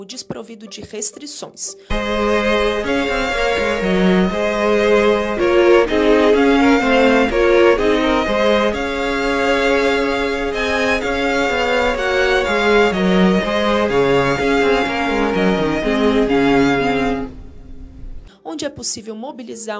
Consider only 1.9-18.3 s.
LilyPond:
<<
  \new Staff \with { instrumentName = "violin" } { \time 4/4 \tempo 4 = 125 dis''2 f''2 | dis''2.~ dis''16 cis''8.~ | cis''16 dis''4 f''2 cis''8.~ | cis''16 dis''2 f''4.~ f''16~ |
f''2 gis''4 f''4~ | f''4 fis''4 f''4 dis''4~ | dis''4 f''2. | dis''2 f''2 | }
  \new Staff \with { instrumentName = "violin" } { \time 4/4 c''2 cis''2~ | cis''4 c''2~ c''16 ais'8.~ | ais'16 gis'4. ais'8 c''4 ais'8.~ | ais'16 gis'8 ais'8 c''4 cis''4.~ cis''16~ |
cis''2 dis''4 cis''4~ | cis''1 | c''4 cis''4 gis'4 ais'4~ | ais'4 gis'2. | }
  \new Staff \with { instrumentName = "viola" } { \time 4/4 gis'2. ais'4~ | ais'4 gis'2~ gis'16 f'8.~ | f'16 dis'4 cis'4 c'4 f'8.~ | f'16 dis'4 gis'2~ gis'8.~ |
gis'1~ | gis'4 fis'4 gis'4 ais'4 | gis'2 cis'2~ | cis'4 c'4 cis'4 c'4 | }
  \new Staff \with { instrumentName = "cello" } { \time 4/4 gis2 cis'8 c'8 ais8 gis8 | fis4 gis2~ gis16 ais8.~ | ais16 c'4 cis'4 a4 ais8.~ | ais16 c'4 gis4 cis'4.~ cis'16~ |
cis'2 c'4 cis'4 | b4 ais4 gis4 fis4 | gis4 cis4 cis'8 c'8 ais8 gis8 | fis8 dis8 gis4 cis2 | }
>>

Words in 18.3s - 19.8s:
onde é possível mobilizar